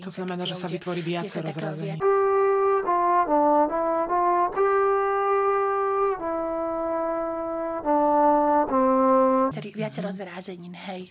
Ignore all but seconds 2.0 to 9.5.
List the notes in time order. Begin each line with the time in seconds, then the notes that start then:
2.00 G4
2.85 F4
3.27 D4
3.68 E4
4.08 F4
4.56 G4
6.19 E4
7.83 D4
8.69 C4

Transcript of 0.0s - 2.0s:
To znamená, že sa vytvorí viacero zrazenín.